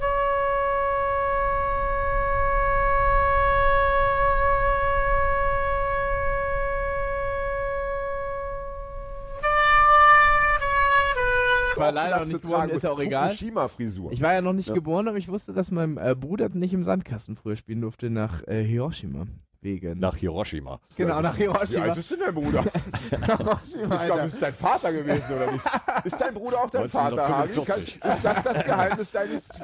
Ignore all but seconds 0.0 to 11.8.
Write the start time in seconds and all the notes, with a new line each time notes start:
0.00 C#5
9.42 D5
10.60 C#5
11.16 B4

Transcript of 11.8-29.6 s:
war leider noch nicht geboren, ist ja auch egal. Fukushima-Frisur. ich war ja noch nicht Ja. geboren, aber ich wusste, dass mein äh, Bruder nicht im Sandkasten früher spielen durfte nach äh, Hiroshima. Wegen. Nach Hiroshima. genau, nach Wie Hiroshima. alt ist denn dein Bruder? Hiroshima, Ich glaube, ist dein Vater gewesen, oder nicht? Ist dein Bruder auch dein Vater, Hagi? Kann- 1945. Ist das das Geheimnis deines,